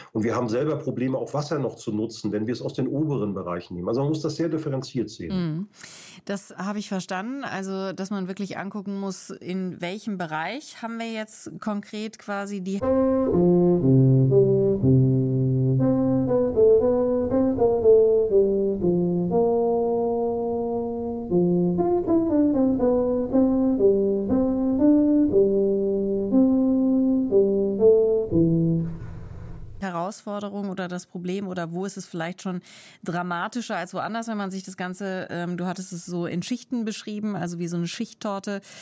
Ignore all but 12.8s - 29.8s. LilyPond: \new Staff \with { instrumentName = "tuba" } { \time 4/4 \tempo 4 = 120 c'4 f4 c4 g4 | c2 c'4 b8 a8 | b4 c'8 ais8 a4 g4 | f4 ais2.~ |
ais4 f4 f'8 e'8 d'8 c'8 | b4 c'4 g4 c'4 | d'4 g2 c'4~ | c'4 g4 a4 e4 | }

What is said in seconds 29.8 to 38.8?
Herausforderung oder das Problem oder wo ist es vielleicht schon dramatischer als woanders, wenn man sich das Ganze, ähm, du hattest es so in Schichten beschrieben, also wie so eine Schichttorte